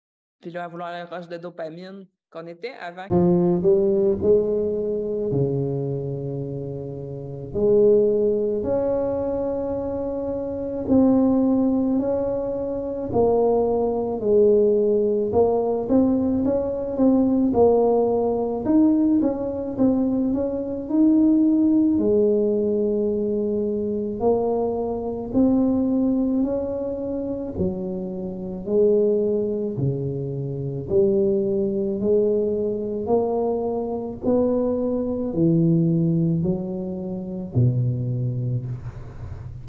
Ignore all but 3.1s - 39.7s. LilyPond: \new Staff \with { instrumentName = "tuba" } { \time 4/4 \tempo 4 = 54 f8 g8 gis4 cis2 | gis4 cis'2 c'4 | cis'4 ais4 gis4 ais8 c'8 | cis'8 c'8 ais4 dis'8 cis'8 c'8 cis'8 |
dis'4 gis2 ais4 | c'4 cis'4 fis4 gis4 | cis4 g4 gis4 ais4 | b4 e4 fis4 b,4 | }